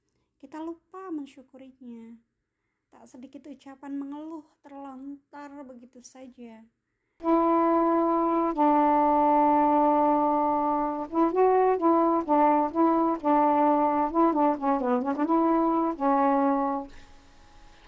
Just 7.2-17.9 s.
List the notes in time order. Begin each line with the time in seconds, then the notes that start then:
7.20 E4
8.53 D4
11.09 E4
11.31 F#4
11.77 E4
12.24 D4
12.71 E4
13.20 D4
14.10 E4
14.33 D4
14.57 C#4
14.80 B3
15.02 C#4
15.16 D4
15.25 E4
15.95 C#4